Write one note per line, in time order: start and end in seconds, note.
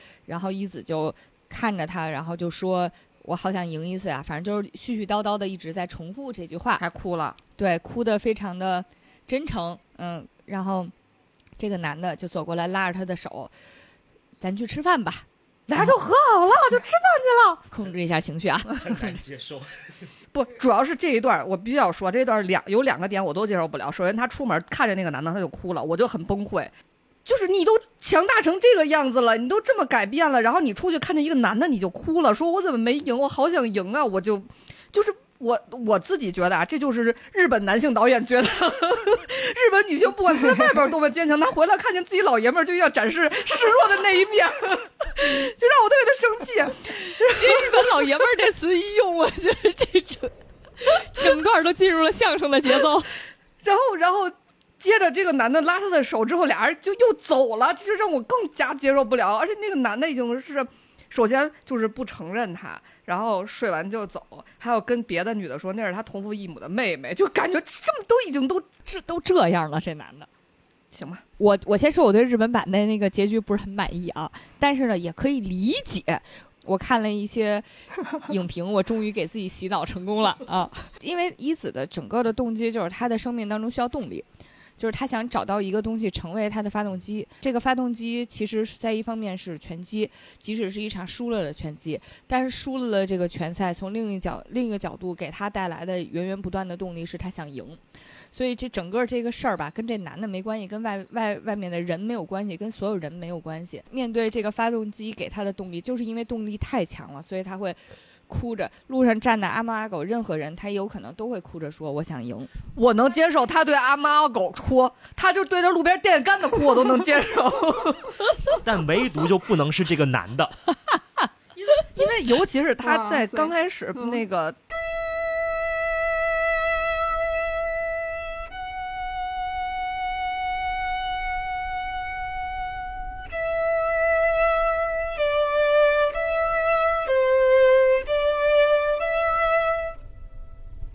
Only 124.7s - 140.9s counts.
124.70 128.50 E5
128.50 133.26 F#5
133.31 135.17 E5
135.17 136.12 D5
136.14 137.07 E5
137.07 138.02 C5
138.06 138.99 D5
138.99 139.95 E5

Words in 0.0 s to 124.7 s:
然后一子就看着他，然后就说。我好想赢一次呀、反正就是絮絮叨叨的一直在重复这句话，还哭了。对，哭得非常的真诚，嗯，然后这个男的就走过来拉着他的手，咱去吃饭吧，俩人就和好了，就吃饭去了。控制一下情绪啊，很难接受。不，主要是这一段，我必须要说，这一段两有两个点我都接受不了。首先，他出门看见那个男的，他就哭了，我就很崩溃。就是你都强大成这个样子了，你都这么改变了，然后你出去看见一个男的你就哭了，说我怎么没赢，我好想赢啊！我就，就是我我自己觉得啊，这就是日本男性导演觉得，日本女性不管在外边多么坚强，她回来看见自己老爷们儿就要展示示弱的那一面，就让我特别的生气。这日本老爷们儿这词一用，我觉得这整整段都进入了相声的节奏。然后，然后接着这个男的拉她的手之后，俩人就又走了，这就让我更加接受不了。而且那个男的已经是，首先就是不承认她，然后睡完就走，还要跟别的女的说那是他同父异母的妹妹，就感觉这么都已经都这 都这样了，这男的。行吧。我我先说我对日本版的那个结局不是很满意啊，但是呢也可以理解。我看了一些影评，我终于给自己洗脑成功了啊！因为一子的整个的动机就是他的生命当中需要动力，就是他想找到一个东西成为他的发动机。这个发动机其实是在一方面是拳击，即使是一场输了的拳击，但是输了的这个拳赛，从另一角另一个角度给他带来的源源不断的动力是他想赢。所以这整个这个事儿吧，跟这男的没关系，跟外外外面的人没有关系，跟所有人没有关系。面对这个发动机给他的动力，就是因为动力太强了，所以他会哭着。路上站的阿猫阿狗，任何人他有可能都会哭着说：“我想赢。我能接受他对阿猫阿狗哭，他就对着路边电线杆子哭，我都能接受。但唯独就不能是这个男的，因为尤其是他在刚开始嗯那个。